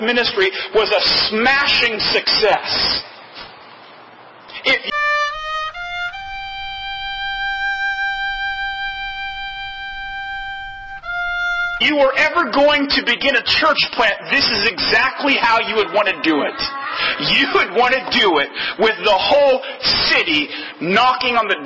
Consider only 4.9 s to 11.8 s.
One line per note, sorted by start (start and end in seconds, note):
4.91 5.31 D5
5.31 5.72 D#5
5.73 6.12 F5
6.12 11.01 G5
11.02 11.80 F5